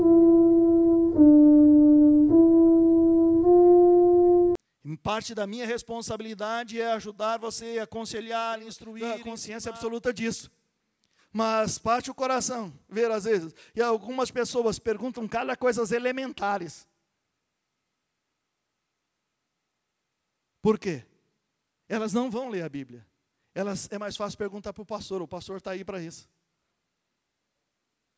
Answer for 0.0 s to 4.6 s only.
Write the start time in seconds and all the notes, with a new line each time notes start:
0.00 E4
1.15 D4
2.30 E4
3.43 F4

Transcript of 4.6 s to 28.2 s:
Parte da minha responsabilidade é ajudar você, aconselhar, instruir, a consciência absoluta disso. Mas parte o coração, ver às vezes. E algumas pessoas perguntam cada coisas elementares. Por quê? Elas não vão ler a Bíblia. Elas, é mais fácil perguntar para o pastor, o pastor está aí para isso.